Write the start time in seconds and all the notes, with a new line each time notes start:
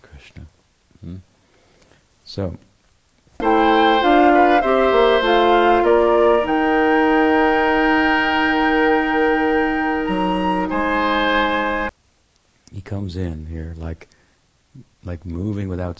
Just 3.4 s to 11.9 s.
3.40 A3 E4 C5 G5
3.99 D4 F4 F5
4.34 B4
4.61 C4 G4 C5 E5
4.91 A#3
5.21 A3 F4 F5
5.82 A#3 A#4 D5
6.41 D#3 D#4 G5
10.05 F#3 A#5
10.69 G#3 C5 G#5